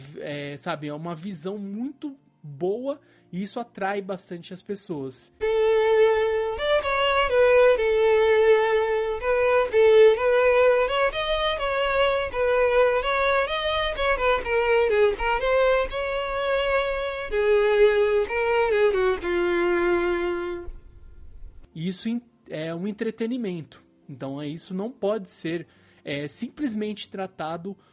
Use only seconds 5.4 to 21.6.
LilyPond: \new Staff \with { instrumentName = "violin" } { \time 4/4 \tempo 4 = 126 a'2~ a'8 d''8 cis''4 | b'4 a'2. | b'4 a'4 b'4. cis''8 | dis''4 cis''4. b'4. |
cis''4 dis''4 cis''8 b'8 ais'4 | gis'8 ais'8 c''4 cis''2~ | cis''4 gis'2 ais'4 | gis'8 fis'8 f'2. | }